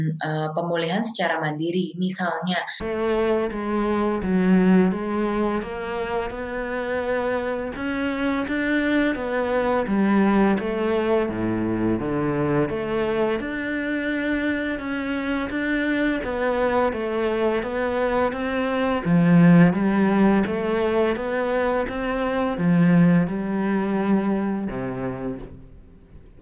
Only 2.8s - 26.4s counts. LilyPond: \new Staff \with { instrumentName = "cello" } { \time 4/4 \tempo 4 = 85 a4 gis4 fis4 gis4 | ais4 b2 cis'4 | d'4 b4 g4 a4 | a,4 d4 a4 d'4~ |
d'4 cis'4 d'4 b4 | a4 b4 c'4 f4 | g4 a4 b4 c'4 | f4 g2 c4 | }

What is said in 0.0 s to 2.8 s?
uh, pemulihan secara mandiri. Misalnya